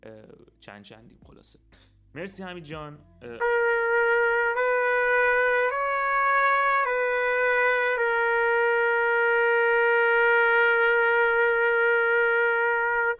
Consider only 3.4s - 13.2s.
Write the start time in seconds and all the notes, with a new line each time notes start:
3.40 A#4
4.55 B4
5.70 C#5
6.85 B4
7.97 A#4